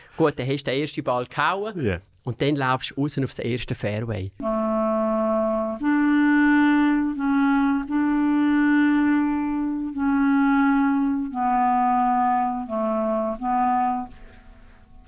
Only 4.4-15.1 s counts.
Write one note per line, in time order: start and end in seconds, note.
4.40 5.78 A3
5.80 7.15 D4
7.15 7.84 C#4
7.88 9.92 D4
9.92 11.30 C#4
11.31 12.67 B3
12.67 13.36 A3
13.38 14.07 B3